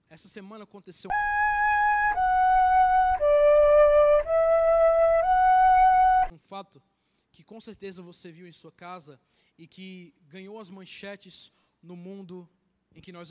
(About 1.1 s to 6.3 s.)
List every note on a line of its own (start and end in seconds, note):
1.10 2.13 G#5
2.14 3.17 F#5
3.19 4.22 D5
4.25 5.21 E5
5.21 6.25 F#5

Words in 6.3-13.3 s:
um fato que com certeza você viu em sua casa e que ganhou as manchetes no mundo em que nós